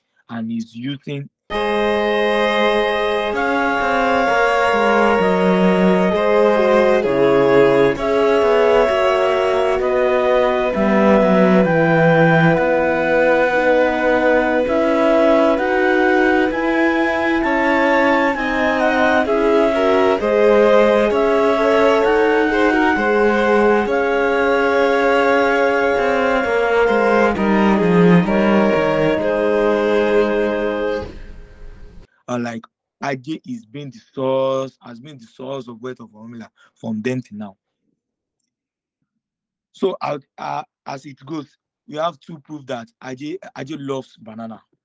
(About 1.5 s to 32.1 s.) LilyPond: <<
  \new Staff \with { instrumentName = "clarinet" } { \time 4/4 \tempo 4 = 65 dis''2 f''2 | dis''2 cis''4 e''4~ | e''4 dis''4 e''4 g''4 | fis''2~ fis''16 e''4 fis''8.~ |
fis''16 gis''4 a''4 gis''8 fis''8 e''8.~ | e''16 dis''4 e''4 fis''4.~ fis''16~ | fis''16 f''2.~ f''8. | dis''4 cis''4 c''2 | }
  \new Staff \with { instrumentName = "violin" } { \time 4/4 c''2 cis''2~ | cis''4 c''4 gis'4 cis''4~ | cis''4 b'2.~ | b'1~ |
b'4~ b'16 cis''4 dis''4 gis'8 ais'16~ | ais'16 c''4 cis''4. c''16 ais'16 c''8.~ | c''16 cis''2.~ cis''16 c''8 | ais'8 gis'8 ais'4 gis'2 | }
  \new Staff \with { instrumentName = "horn" } { \time 4/4 gis'2. ais'4~ | ais'4 gis'8 fis'8 e'4 gis'4 | fis'2 b4 e'4~ | e'4 dis'4~ dis'16 e'4 fis'8.~ |
fis'16 e'2 dis'4 e'8 fis'16~ | fis'16 gis'4. a'4 gis'16 fis'16 gis'8.~ | gis'2. ais'4 | dis'1 | }
  \new Staff \with { instrumentName = "cello" } { \time 4/4 gis2 cis'8 c'8 ais8 gis8 | fis4 gis4 cis4 cis'8 b8 | ais4 b4 g8 fis8 e4 | b2~ b16 cis'4 dis'8.~ |
dis'16 e'4 cis'4 c'4 cis'8.~ | cis'16 gis4 cis'4 dis'4 gis8.~ | gis16 cis'2~ cis'16 c'8 ais8 gis8 | g8 f8 g8 dis8 gis2 | }
>>